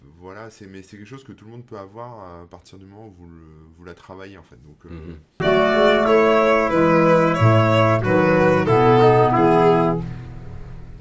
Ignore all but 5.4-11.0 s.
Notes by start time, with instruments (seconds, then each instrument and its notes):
5.40 tuba F#3, clarinet A3, trumpet F#4, violin D5
5.74 tuba G#3
6.05 tuba A3, trumpet E4, violin C#5
6.69 tuba E3, clarinet G#3, violin B4
7.34 tuba A2, clarinet A3, violin C#5
8.01 tuba D#3, clarinet F#3, trumpet F#4, violin B4
8.65 tuba B2, clarinet B3, trumpet E4, violin A4
9.01 trumpet D#4
9.32 tuba E3, trumpet E4, violin G#4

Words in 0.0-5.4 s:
voilà c'est mais c'est quelque chose que tout le monde peut avoir à partir du moment où vous le, vous la travaillez en fait donc euh, Mhm.